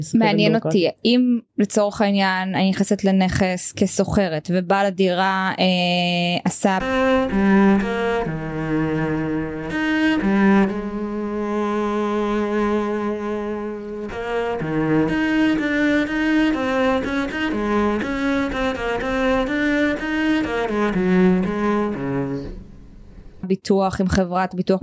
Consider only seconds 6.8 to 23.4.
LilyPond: \new Staff \with { instrumentName = "cello" } { \time 4/4 \tempo 4 = 123 c'4 g4 ais4 dis4~ | dis2 dis'4 g4 | gis1~ | gis2. ais4 |
dis4 dis'4 d'4 dis'4 | c'4 cis'8 dis'8 gis4 cis'4 | c'8 ais8 c'4 d'4 dis'4 | ais8 gis8 fis4 gis4 cis4 | }